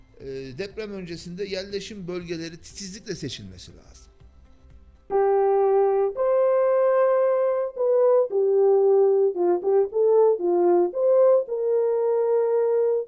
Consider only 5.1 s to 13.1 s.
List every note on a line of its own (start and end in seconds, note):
5.10 6.14 G4
6.15 7.75 C5
7.76 8.29 B4
8.30 9.34 G4
9.34 9.61 F4
9.62 9.89 G4
9.91 10.38 A4
10.38 10.91 F4
10.93 11.46 C5
11.48 13.07 A#4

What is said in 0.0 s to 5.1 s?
e, deprem öncesinde yerleşim bölgeleri titizlikle seçilmesi lazım.